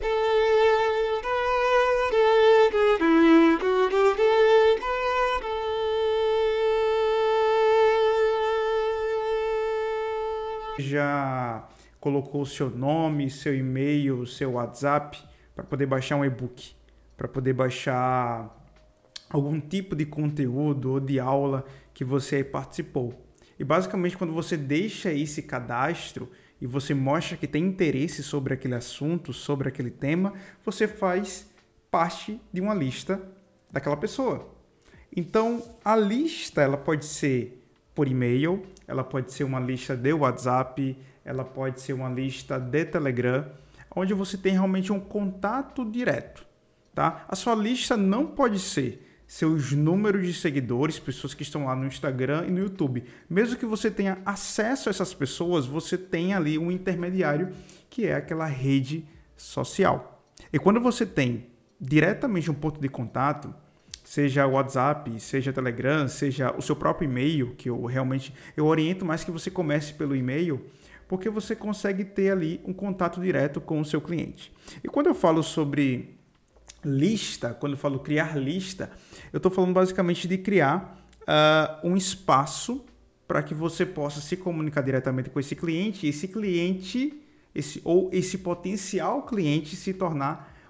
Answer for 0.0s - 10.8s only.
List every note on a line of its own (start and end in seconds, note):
0.02 1.22 A4
1.22 2.11 B4
2.11 2.71 A4
2.71 3.00 G#4
3.00 3.60 E4
3.61 3.91 F#4
3.91 4.17 G4
4.17 4.77 A4
4.81 5.41 B4
5.41 10.78 A4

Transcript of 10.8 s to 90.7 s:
já colocou o seu nome, seu e-mail, seu WhatsApp para poder baixar um e-book para poder baixar algum tipo de conteúdo ou de aula que você participou. E basicamente, quando você deixa esse cadastro e você mostra que tem interesse sobre aquele assunto, sobre aquele tema, você faz parte de uma lista daquela pessoa. Então, a lista ela pode ser por e-mail, ela pode ser uma lista de WhatsApp, ela pode ser uma lista de Telegram, onde você tem realmente um contato direto. Tá? A sua lista não pode ser seus números de seguidores, pessoas que estão lá no Instagram e no YouTube. Mesmo que você tenha acesso a essas pessoas, você tem ali um intermediário que é aquela rede social. E quando você tem diretamente um ponto de contato, seja WhatsApp, seja Telegram, seja o seu próprio e-mail, que eu realmente eu oriento mais que você comece pelo e-mail, porque você consegue ter ali um contato direto com o seu cliente. E quando eu falo sobre lista, quando eu falo criar lista, eu estou falando basicamente de criar uh, um espaço para que você possa se comunicar diretamente com esse cliente, e esse cliente, esse, ou esse potencial cliente se tornar